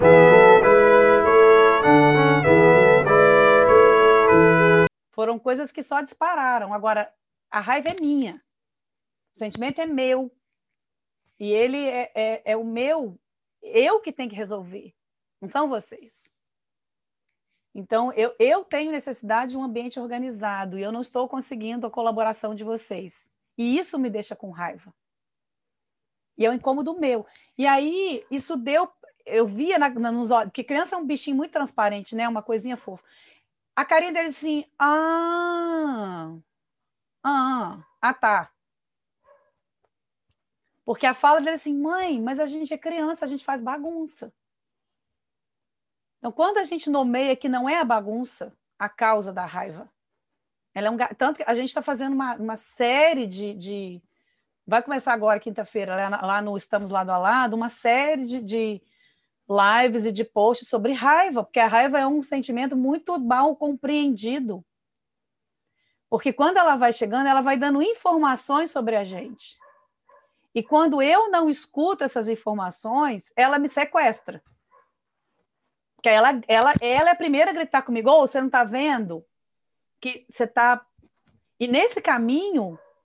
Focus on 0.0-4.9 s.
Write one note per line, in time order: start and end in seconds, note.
0.00 0.29 E3
0.00 0.61 B3
0.00 0.30 G#4
0.00 0.62 E5
0.29 0.59 F#3
0.29 0.59 A4
0.59 1.24 G#3
0.59 1.82 E4
0.59 1.21 B4
0.59 1.23 B4
1.24 1.84 A3
1.24 2.45 A4
1.24 1.82 C#5
1.82 2.46 D3
1.82 2.13 D4
1.82 2.43 F#5
2.15 2.43 C#4
2.43 2.75 E3
2.43 3.04 B3
2.43 2.73 G#4
2.43 3.04 E5
2.73 3.04 F#3
2.73 3.04 A4
3.04 3.65 G#3
3.04 4.87 E4
3.04 3.97 B4
3.04 3.66 D5
3.67 4.29 A3
3.67 4.27 C#5
3.98 4.56 A4
4.27 4.87 E3
4.27 4.87 B4
4.56 4.87 G#4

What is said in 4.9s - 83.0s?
Foram coisas que só dispararam. Agora, a raiva é minha. O sentimento é meu. E ele é, é, é o meu, eu que tenho que resolver, não são vocês. Então, eu, eu tenho necessidade de um ambiente organizado e eu não estou conseguindo a colaboração de vocês. E isso me deixa com raiva. E é um incômodo meu. E aí, isso deu. Eu via na, na, nos olhos, porque criança é um bichinho muito transparente, né? Uma coisinha fofa. A carinha dele assim, ah, ah, ah, tá. Porque a fala dele assim, mãe, mas a gente é criança, a gente faz bagunça. Então, quando a gente nomeia que não é a bagunça a causa da raiva, ela é um, tanto que a gente está fazendo uma, uma série de, de, Vai começar agora, quinta-feira, lá, no Estamos Lado a Lado, uma série de, de lives e de posts sobre raiva, porque a raiva é um sentimento muito mal compreendido. Porque quando ela vai chegando, ela vai dando informações sobre a gente. E quando eu não escuto essas informações, ela me sequestra. Porque ela, ela, ela é a primeira a gritar comigo, oh, você não está vendo que você está... E nesse caminho,